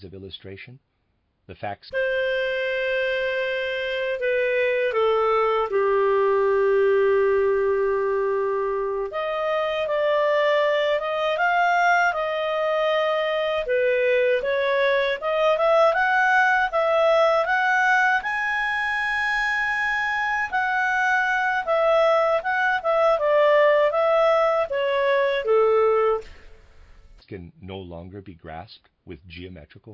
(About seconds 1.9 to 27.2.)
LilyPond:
\new Staff \with { instrumentName = "clarinet" } { \time 4/4 \tempo 4 = 79 c''2. b'4 | a'4 g'2.~ | g'4. dis''4 d''4. | dis''8 f''4 dis''2 b'8~ |
b'8 cis''4 dis''8 e''8 fis''4 e''8~ | e''8 fis''4 gis''2~ gis''8~ | gis''8 fis''4. e''4 fis''8 e''8 | d''4 e''4 cis''4 a'4 | }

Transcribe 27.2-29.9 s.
can no longer be grasped with geometrical